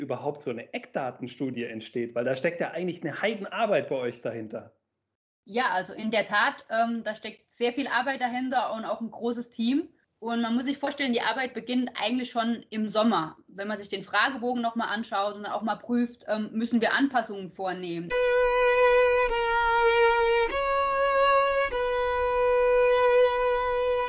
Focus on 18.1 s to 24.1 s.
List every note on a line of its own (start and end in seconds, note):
18.10 19.28 B4
19.28 20.48 A#4
20.50 21.70 C#5
21.71 24.09 B4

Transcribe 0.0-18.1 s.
überhaupt so eine Eckdatenstudie entsteht, weil da steckt ja eigentlich eine Heidenarbeit bei euch dahinter. Ja, also in der Tat, ähm, da steckt sehr viel Arbeit dahinter und auch ein großes Team. Und man muss sich vorstellen, die Arbeit beginnt eigentlich schon im Sommer. Wenn man sich den Fragebogen nochmal anschaut und dann auch mal prüft, ähm, müssen wir Anpassungen vornehmen?